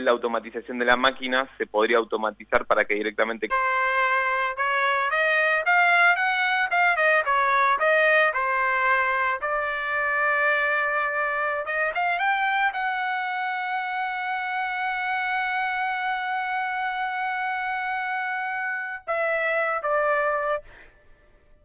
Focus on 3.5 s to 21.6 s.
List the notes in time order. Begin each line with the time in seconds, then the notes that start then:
3.50 C5
4.56 C#5
5.10 D#5
5.65 F5
6.15 F#5
6.70 F5
6.96 D#5
7.25 C#5
7.79 D#5
8.33 C5
9.41 D5
11.65 D#5
11.94 F5
12.18 G5
12.73 F#5
19.07 E5
19.82 D5